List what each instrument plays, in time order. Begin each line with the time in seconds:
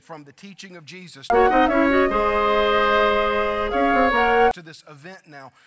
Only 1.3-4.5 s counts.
1.30 bassoon A#3, clarinet F#4, oboe C#5, flute F#5
1.49 bassoon C4, clarinet D#4, oboe D#5
1.66 bassoon C#4, clarinet E4, oboe C#5, flute E5
1.89 clarinet F#4, flute D#5
2.09 bassoon G#3, clarinet G#4, oboe C5
3.70 bassoon C#4, oboe C#5, flute F5
3.94 bassoon C4
4.10 bassoon A#3, clarinet A#4, flute F#5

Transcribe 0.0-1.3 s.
from the teaching of Jesus